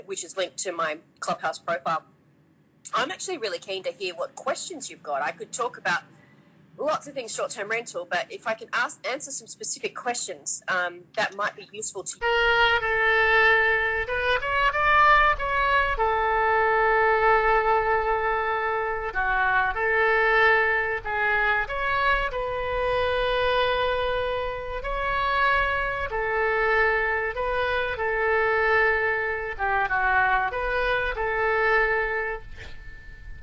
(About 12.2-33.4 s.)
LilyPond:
\new Staff \with { instrumentName = "oboe" } { \time 4/4 \tempo 4 = 95 ais'4 a'2 b'8 cis''8 | d''4 cis''4 a'2~ | a'2. fis'4 | a'2 gis'4 cis''4 |
b'1 | cis''2 a'2 | b'4 a'2~ a'8 g'8 | fis'4 b'4 a'2 | }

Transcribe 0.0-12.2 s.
which is linked to my Clubhouse profile. I'm actually really keen to hear what questions you've got. I could talk about lots of things short term rental, but if I can ask, answer some specific questions um, that might be useful to